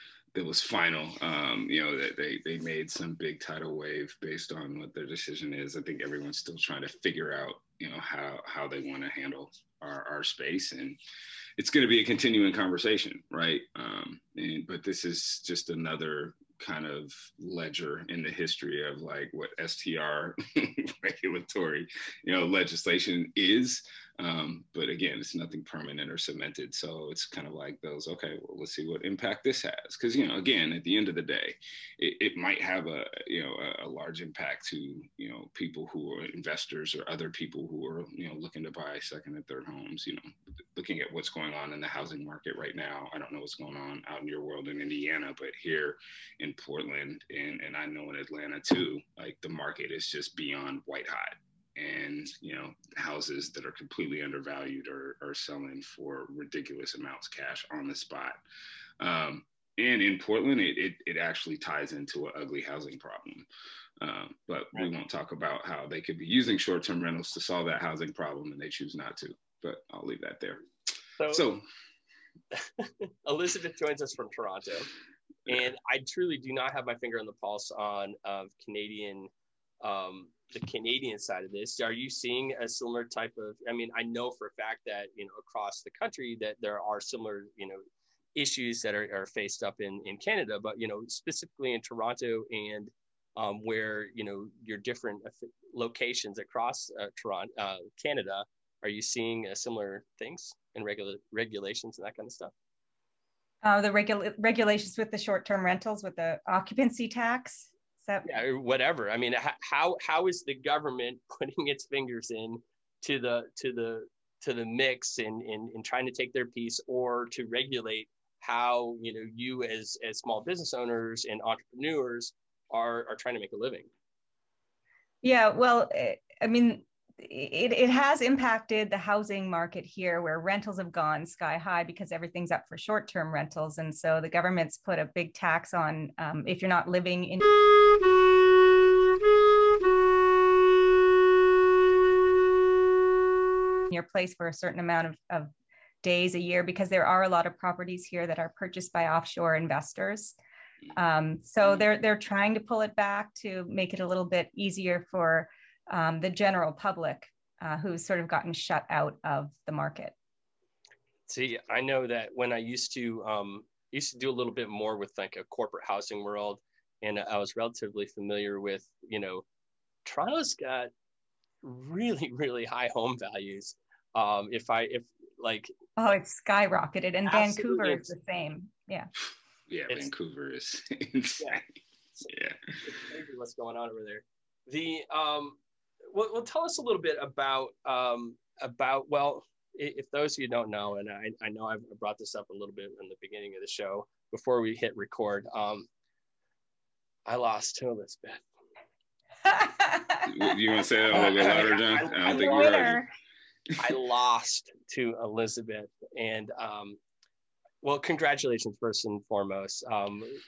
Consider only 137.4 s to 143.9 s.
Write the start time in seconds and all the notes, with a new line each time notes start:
137.40 G#4
137.99 F#4
139.19 G#4
139.80 F#4